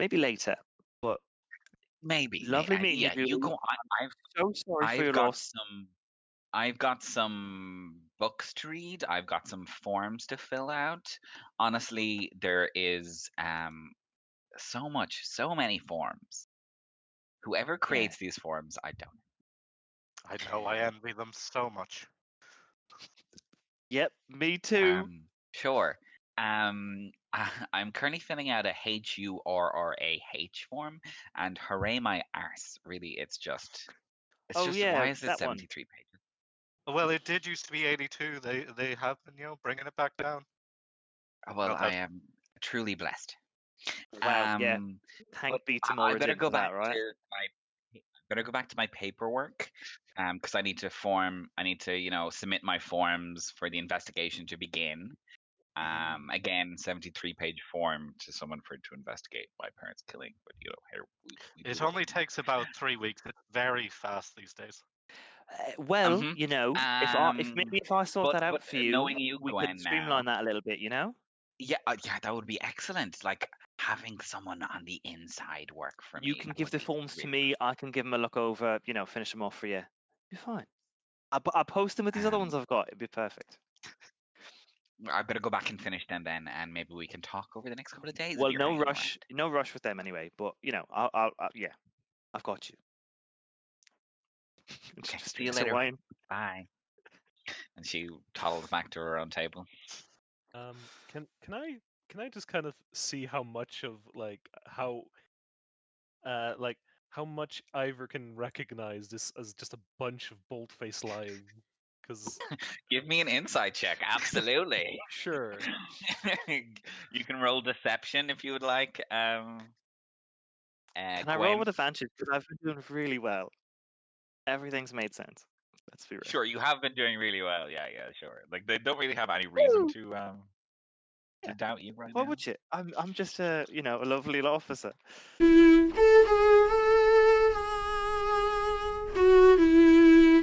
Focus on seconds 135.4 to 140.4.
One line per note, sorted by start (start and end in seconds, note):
135.40 135.90 E4
135.96 136.26 A4
136.26 136.68 G#4
136.68 137.52 A4
137.52 139.13 G#4
139.15 139.57 F#4
139.57 140.43 E4